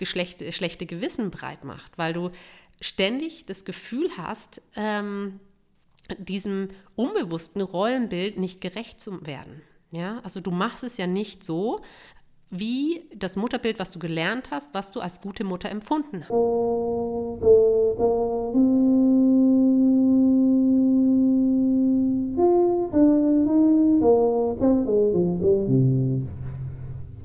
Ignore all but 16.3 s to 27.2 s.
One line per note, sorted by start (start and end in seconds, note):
16.30 17.40 A#3
17.41 17.96 A3
17.98 18.53 A#3
18.53 22.37 C4
22.37 22.92 F4
22.92 23.45 D4
23.45 24.00 D#4
24.01 24.56 A#3
24.60 24.86 C4
24.86 25.12 G#3
25.12 25.40 F3
25.42 25.67 G3
25.67 26.22 C3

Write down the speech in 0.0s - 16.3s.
Geschlecht, schlechte Gewissen breit macht, weil du ständig das Gefühl hast, ähm, diesem unbewussten Rollenbild nicht gerecht zu werden. Ja, also du machst es ja nicht so, wie das Mutterbild, was du gelernt hast, was du als gute Mutter empfunden